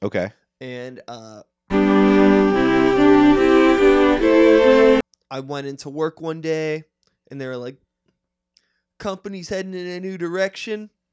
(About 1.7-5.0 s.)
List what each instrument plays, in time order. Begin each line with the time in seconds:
1.70 cello G3, viola B3, violin D4 G4
2.52 cello C3, viola C4, violin E4
2.96 viola D4, violin D4
3.36 cello C4, viola E4, violin G4
3.78 cello B3, viola D4
4.19 cello A3, viola E4, violin A4 C5
4.62 viola C4